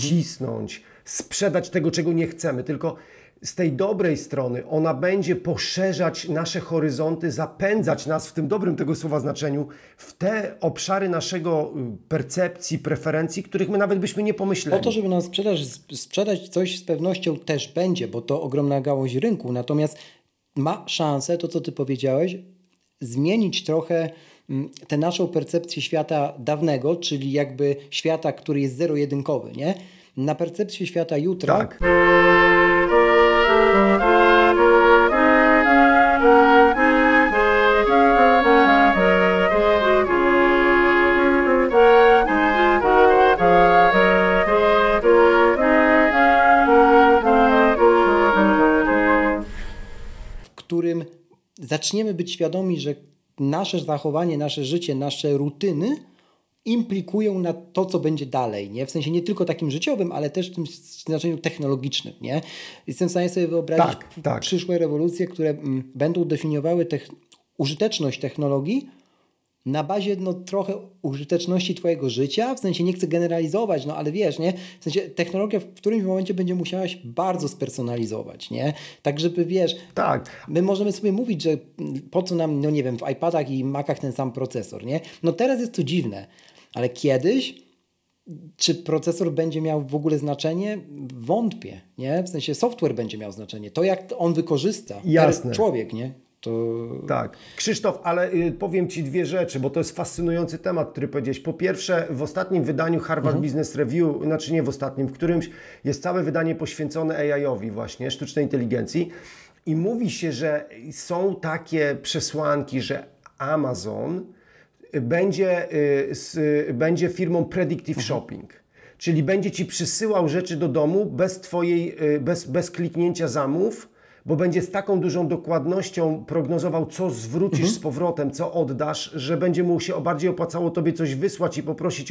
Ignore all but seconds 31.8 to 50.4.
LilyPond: <<
  \new Staff \with { instrumentName = "flute" } { \time 4/4 \tempo 4 = 109 c''2 d''4 e''4 | f''4 cis''4 dis''4 f''4 | fis''4 gis''4.~ gis''16 dis''16 f''4 | fis''8 f''8 dis''2 cis''4~ |
cis''2 fis''4 gis''4 | fis''4 f''4 dis''2 | cis''4 dis''4 f''4 fis''4 | f''8 dis''8 cis''2 c''4 | }
  \new Staff \with { instrumentName = "oboe" } { \time 4/4 a'2 ais'2 | c''4 ais'4 gis'2 | ais'4 gis'4 c''4 cis''4~ | cis''2 c''4 gis'4~ |
gis'2 cis''4 c''4 | ais'8 c''8 cis''2 c''4 | ais'4 gis'2 ais'4 | c''4 ais'2 gis'4 | }
  \new Staff \with { instrumentName = "clarinet" } { \time 4/4 f'2. g'4 | f'2 dis'4 cis'4~ | cis'4 dis'4 gis'2 | cis'4 ais'4 gis'8 fis'8 f'4~ |
f'2 ais'4 dis'8 f'8 | fis'4 gis'4 ais'4 gis'4 | f'4 dis'4 cis'2 | c'4 f'4 dis'2 | }
  \new Staff \with { instrumentName = "bassoon" } { \time 4/4 f2 ais4 a8 g8 | a4 ais4 c'4 cis'4 | ais4 c'4 gis4 cis'8 c'8 | ais8 gis8 fis4 gis4 cis4~ |
cis4 cis'8 c'8 ais4 gis4 | dis4 f4 fis4 gis4 | ais4 c'4 cis'4 ais4 | a4 ais8 gis8 g8 dis8 gis4 | }
>>